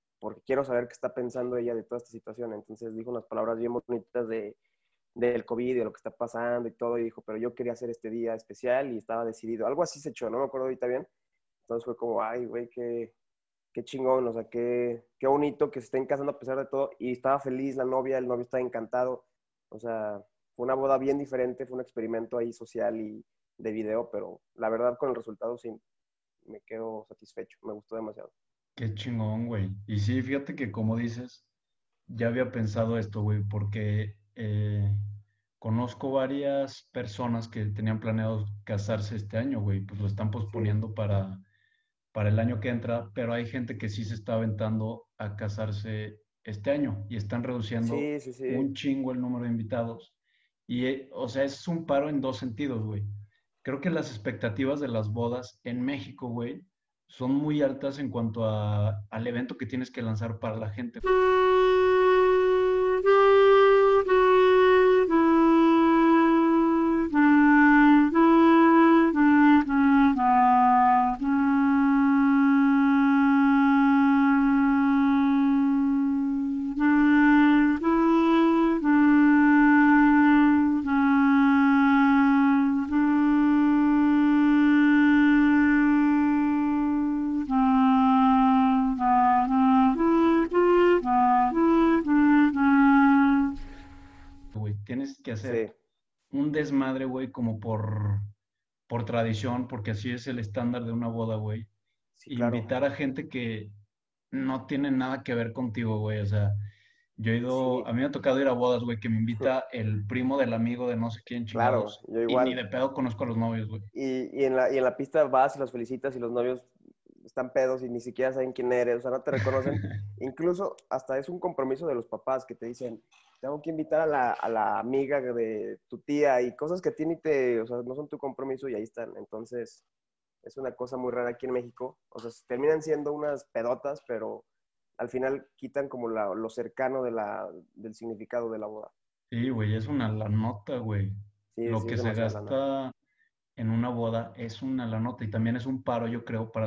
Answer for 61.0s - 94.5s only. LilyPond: \new Staff \with { instrumentName = "clarinet" } { \time 4/4 \tempo 4 = 59 fis'2 g'4 fis'4 | e'2 d'4 e'4 | d'8 cis'8 b4 cis'2~ | cis'2.~ cis'8 d'8~ |
d'8 e'4 d'2 cis'8~ | cis'4. d'2~ d'8~ | d'2 c'4. b8 | c'8 e'8 f'8 b8 e'8 d'8 cis'4 | }